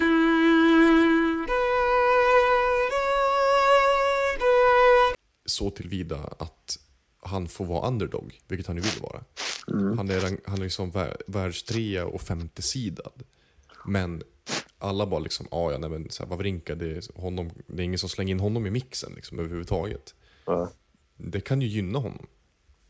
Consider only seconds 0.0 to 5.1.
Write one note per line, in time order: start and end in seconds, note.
0.00 1.46 E4
1.47 2.90 B4
2.90 4.36 C#5
4.39 5.13 B4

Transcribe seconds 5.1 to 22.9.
så tillvida att han får vara underdog, vilket han ju vill vara. Han är, han är liksom vär, världstrea och femte sidad. Men alla bara liksom, ah, ja, nej men så här, Wawrinka, det är, honom, det är ingen som slänger in honom i mixen liksom, överhuvudtaget. Ja. Det kan ju gynna honom